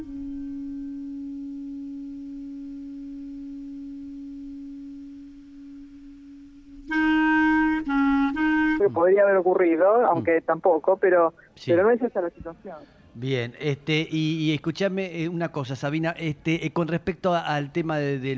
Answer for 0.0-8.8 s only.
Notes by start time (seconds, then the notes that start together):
0.00 C#4
6.89 D#4
7.86 C#4
8.33 D#4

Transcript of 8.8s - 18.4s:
Que mm. podría haber ocurrido, aunque mm. tampoco, pero pero no es esa la situación. Bien, este, y, escúchame eh, una cosa, Sabina, este, eh, con respecto al tema del